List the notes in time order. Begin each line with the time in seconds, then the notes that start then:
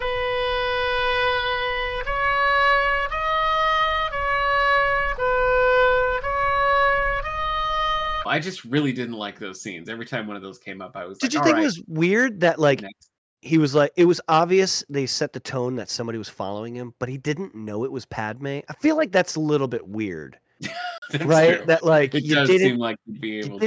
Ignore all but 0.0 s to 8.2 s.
0.00 B4
2.05 C#5
3.10 D#5
4.11 C#5
5.18 B4
6.22 C#5
7.23 D#5